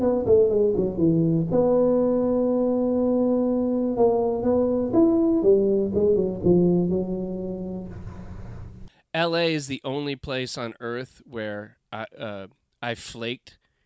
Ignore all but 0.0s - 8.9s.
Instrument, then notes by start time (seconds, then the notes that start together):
tuba
0.00 B3
0.26 A3
0.49 G#3
0.76 F#3
0.97 E3
1.51 B3
3.97 A#3
4.42 B3
4.93 E4
5.42 G3
5.94 G#3
6.15 F#3
6.44 F3
6.89 F#3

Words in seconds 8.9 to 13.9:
L.A. is the only place on Earth where I, uh, I flaked